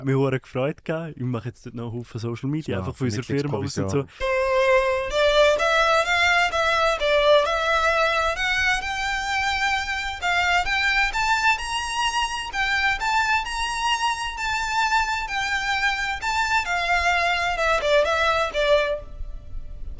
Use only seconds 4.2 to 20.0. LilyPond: \new Staff \with { instrumentName = "violin" } { \time 4/4 \tempo 4 = 130 c''2 d''4 e''4 | f''4 e''4 d''4 e''4~ | e''4 fis''4 g''2~ | g''4 f''4 g''4 a''4 |
ais''2 g''4 a''4 | ais''2 a''2 | g''2 a''4 f''4~ | f''4 e''8 d''8 e''4 d''4 | }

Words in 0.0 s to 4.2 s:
hat mich sehr gefreut. gehabt. Ich mache jetzt dort noch einen Haufen Social Media, Ja, einfach für unsere Firma aus und so.